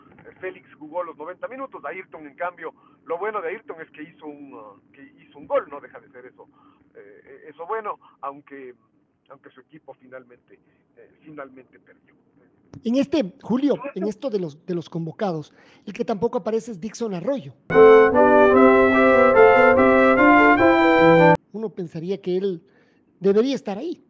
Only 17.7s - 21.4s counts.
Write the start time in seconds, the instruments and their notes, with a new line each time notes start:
17.70 tuba A3, trombone C4, horn A4, trumpet F#5
18.11 tuba B3, trombone D4, horn G4, trumpet D5
18.49 trombone C4, tuba C4
18.55 trumpet E5
18.93 trombone G4, horn C5
19.13 tuba B3
19.33 tuba A3, trombone A4, trumpet F5
19.54 tuba B3
19.76 tuba C4, trombone G4, trumpet E5
20.16 tuba D4, trombone F4, trumpet F5
20.36 horn A4
20.56 trombone E4, tuba E4, horn C5, trumpet G5
20.81 horn B4
20.98 tuba E3
21.18 trombone D4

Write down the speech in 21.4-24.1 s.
Uno pensaría que él debería estar ahí.